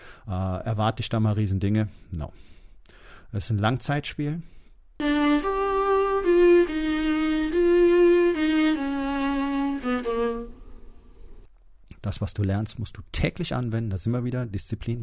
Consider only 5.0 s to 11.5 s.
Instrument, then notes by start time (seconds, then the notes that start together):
viola
5.00 D4
5.42 G4
6.24 F4
6.68 D#4
7.52 F4
8.34 D#4
8.75 C#4
9.83 B3
10.04 A#3